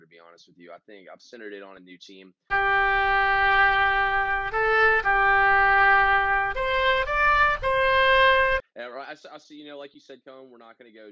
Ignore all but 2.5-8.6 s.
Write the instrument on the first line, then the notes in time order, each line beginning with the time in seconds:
oboe
2.50 G4
4.52 A4
5.03 G4
6.55 C5
7.06 D5
7.62 C5